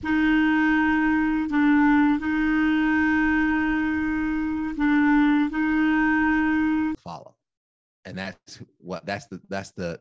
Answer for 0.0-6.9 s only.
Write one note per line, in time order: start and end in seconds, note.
0.03 1.49 D#4
1.49 2.19 D4
2.19 4.75 D#4
4.76 5.49 D4
5.49 6.95 D#4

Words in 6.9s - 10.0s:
follow. And that's what that's the that's the